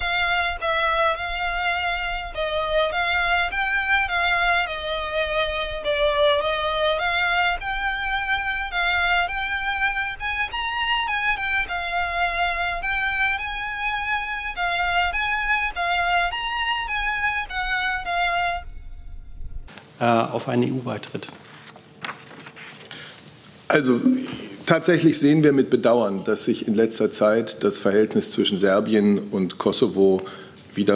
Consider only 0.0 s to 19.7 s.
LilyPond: \new Staff \with { instrumentName = "violin" } { \time 4/4 \tempo 4 = 103 f''4 e''4 f''2 | dis''4 f''4 g''4 f''4 | dis''2 d''4 dis''4 | f''4 g''2 f''4 |
g''4. gis''8 ais''4 gis''8 g''8 | f''2 g''4 gis''4~ | gis''4 f''4 gis''4 f''4 | ais''4 gis''4 fis''4 f''4 | }